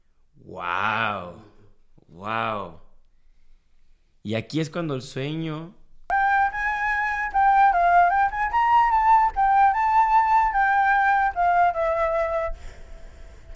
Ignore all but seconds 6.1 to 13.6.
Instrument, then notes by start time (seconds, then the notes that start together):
flute
6.10 G5
6.51 G#5
7.32 G5
7.72 F5
8.09 G5
8.30 G#5
8.51 A#5
8.90 A5
9.35 G5
9.73 A5
10.52 G5
11.35 F5
11.73 E5